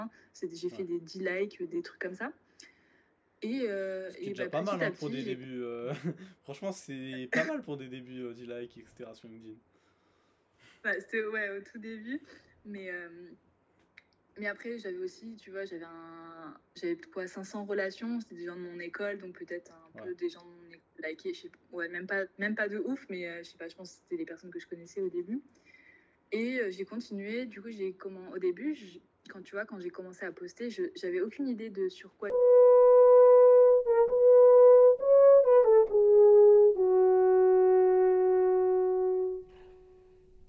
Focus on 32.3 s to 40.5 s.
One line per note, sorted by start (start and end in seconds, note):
32.30 33.85 B4
33.85 34.08 A#4
34.08 34.98 B4
34.99 35.44 C#5
35.44 35.64 B4
35.64 35.86 A4
35.90 36.75 G#4
36.75 39.44 F#4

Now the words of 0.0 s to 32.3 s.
hein. j'ai fait des 10 likes, des trucs comme ça. Et, euh, et déjà bah, pas mal hein, pour des débuts. Franchement, c'est pas mal pour des débuts 10 likes, etc. sur LinkedIn. C'était ouais, au tout début. Mais, euh, mais après, j'avais aussi, tu vois, j'avais un... j'avais quoi, 500 relations. C'était des gens de mon école, donc peut-être un peu des gens de mon école likés. Je sais, ouais, même pas, même pas de ouf, mais euh, je sais pas, je pense que c'était les personnes que je connaissais au début. Et euh, j'ai continué. Du coup, j'ai comment au début, quand tu vois, quand j'ai commencé à poster, je j'avais aucune idée de sur quoi